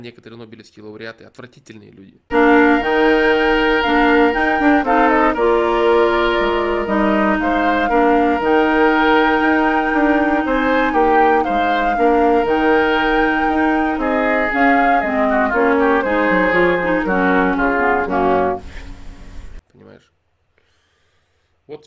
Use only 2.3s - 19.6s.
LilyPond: <<
  \new Staff \with { instrumentName = "flute" } { \time 4/4 \tempo 4 = 118 f''4 g''2 f''4 | g''4 f''8 dis''8 d''2~ | d''4 dis''4 f''2 | g''1 |
gis''4 g''4 f''2 | g''2. dis''4 | f''4 dis''4 cis''4 c''4 | cis''8 c''8 ais'4 gis'4 fis'4 | }
  \new Staff \with { instrumentName = "oboe" } { \time 4/4 ais'1~ | ais'4 a'4 ais'2~ | ais'2 c''4 ais'4~ | ais'1 |
c''4 g'4 c''4 ais'4~ | ais'2. gis'4~ | gis'4. fis'8 f'8 g'8 gis'4~ | gis'4 fis'4 f'4 cis'4 | }
  \new Staff \with { instrumentName = "clarinet" } { \time 4/4 d'4 dis'2 d'4 | dis'8 d'8 dis'4 f'2~ | f'4 dis'2 d'4 | dis'1~ |
dis'2. d'4 | dis'1 | cis'4 c'4 cis'4 dis'4 | f'8 dis'8 cis'4. b8 ais4 | }
  \new Staff \with { instrumentName = "bassoon" } { \time 4/4 ais4 dis2 ais4 | dis'8 d'8 c'4 ais2 | gis4 g4 gis4 ais4 | dis2 dis'4 d'4 |
c'4 ais4 gis4 ais4 | dis2 dis'4 c'4 | cis'4 gis4 ais4 gis8 fis8 | f4 fis4 cis4 fis,4 | }
>>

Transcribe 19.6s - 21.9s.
понимаешь? Вот